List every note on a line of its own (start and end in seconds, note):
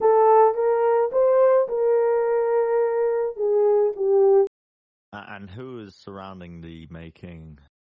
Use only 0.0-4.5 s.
0.01 0.54 A4
0.54 1.10 A#4
1.12 1.68 C5
1.68 3.36 A#4
3.36 3.92 G#4
3.96 4.47 G4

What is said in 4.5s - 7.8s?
Uh, and who is surrounding the May King?